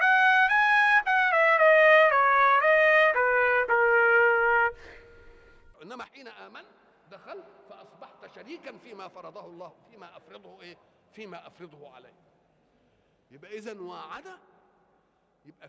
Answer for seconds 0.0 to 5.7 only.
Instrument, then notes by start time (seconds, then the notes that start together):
trumpet
0.00 F#5
0.49 G#5
1.06 F#5
1.32 E5
1.58 D#5
2.10 C#5
2.61 D#5
3.14 B4
3.68 A#4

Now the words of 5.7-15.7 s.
إنما حين آمن دخلت فأصبحت شريكا فيما فرضه الله فيما أفرضه إيه؟ فيما أفرضه عليه. يبقى إذا وعد يبقى